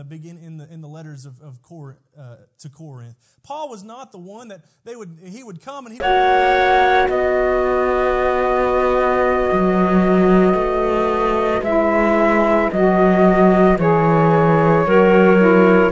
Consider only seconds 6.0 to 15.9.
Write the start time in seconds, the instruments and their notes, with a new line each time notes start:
6.00 cello A#3, saxophone F#4, clarinet C#5, flute F#5
7.07 cello B3, clarinet B4, flute D#5
9.52 cello F#3
10.54 cello A3
11.61 cello G#3, saxophone E4, flute E5
12.71 cello F#3, saxophone F#4, flute D#5
13.77 cello E3, saxophone G#4, flute C#5
14.85 cello F#3, saxophone F#4, clarinet A#4
15.37 saxophone E4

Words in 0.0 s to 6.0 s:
begin in the in the letters of, of Cor, uh, to Corinth. Paul was not the one that they would he would come and he